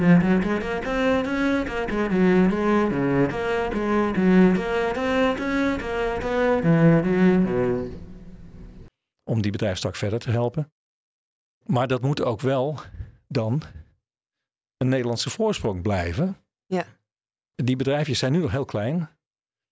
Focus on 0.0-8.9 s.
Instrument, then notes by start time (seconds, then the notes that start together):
cello
0.00 F3
0.21 F#3
0.43 G#3
0.61 A#3
0.85 C4
1.25 C#4
1.67 A#3
1.90 G#3
2.10 F#3
2.49 G#3
2.91 C#3
3.30 A#3
3.73 G#3
4.16 F#3
4.55 A#3
4.95 C4
5.38 C#4
5.80 A#3
6.21 B3
6.63 E3
7.03 F#3
7.45 B2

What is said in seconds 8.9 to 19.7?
om die bedrijfstak verder te helpen. Maar dat moet ook wel dan een Nederlandse voorsprong blijven. Ja. Die bedrijfjes zijn nu nog heel klein.